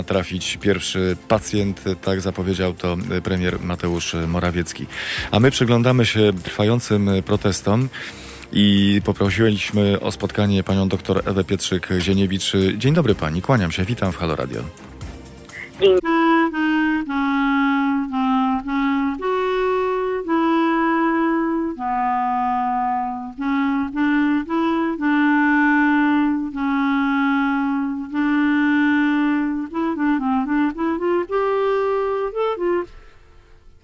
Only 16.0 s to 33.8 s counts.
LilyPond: \new Staff \with { instrumentName = "clarinet" } { \time 4/4 \tempo 4 = 114 e'4 dis'4 cis'2 | c'4 cis'4 fis'2 | e'2. b4~ | b2 cis'4 d'4 |
e'4 d'2. | cis'2. d'4~ | d'2 e'8 d'8 c'8 d'8 | e'8 f'8 g'2 a'8 f'8 | }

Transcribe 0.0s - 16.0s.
trafić pierwszy pacjent, tak zapowiedział to premier Mateusz Morawiecki. A my przyglądamy się trwającym protestom i poprosiliśmy o spotkanie panią doktor Ewę Pietrzyk-Zieniewicz. Dzień dobry pani, kłaniam się, witam w Halo Radio. Dzień